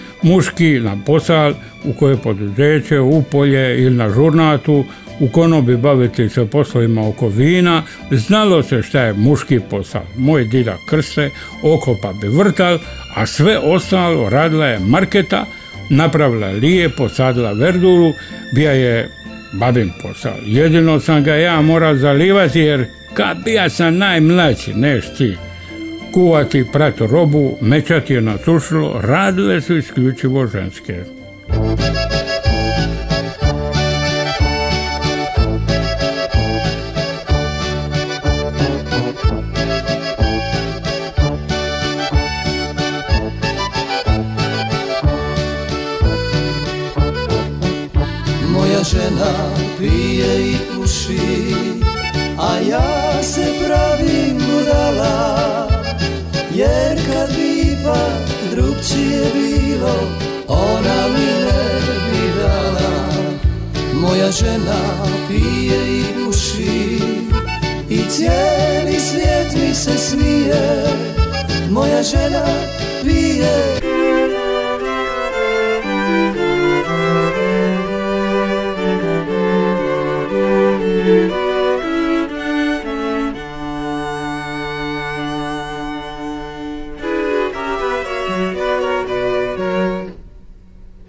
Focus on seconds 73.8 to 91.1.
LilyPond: <<
  \new Staff \with { instrumentName = "violin" } { \time 4/4 \tempo 4 = 118 c''4 d''4 e''4 f''4 | g''4 f''4 e''4 d''4~ | d''2~ d''8. c''4~ c''16~ | c''8. b'4 a'4 d''4 e''16~ |
e''8. fis''4 e''4 fis''4~ fis''16~ | fis''1~ | fis''2 b'4 e''4~ | e''4 d''8 cis''8 d''4 cis''4 | }
  \new Staff \with { instrumentName = "violin" } { \time 4/4 g'2 c''2 | b'4 a'8 b'8 c''2 | b'4.~ b'16 a'8 g'8 a'4 fis'16~ | fis'8. g'4 a'4 b'4 a'16~ |
a'1~ | a'1~ | a'2 gis'4 ais'8 b'8 | cis''4 b'8 ais'8 b'4 ais'4 | }
  \new Staff \with { instrumentName = "viola" } { \time 4/4 e'4 g'2 a'4 | d'8 e'8 f'4 g'4 a'8. g'16~ | g'4.~ g'16 d'2~ d'16~ | d'2~ d'16 e'8 fis'4 e'16~ |
e'8. d'4 cis'4 d'4~ d'16~ | d'1~ | d'2 e'8 fis'8 g'4 | fis'1 | }
  \new Staff \with { instrumentName = "cello" } { \time 4/4 c'4 b4 c'8 b8 a4 | g4 d4 e4 fis4 | g4.~ g16 fis8 e8 fis4 d16~ | d8. g4 fis4 b4 cis'16~ |
cis'8. d'4 a4 d4~ d16~ | d1~ | d2 d'4 cis'8 b8 | ais8 fis8 b4 b,4 fis4 | }
>>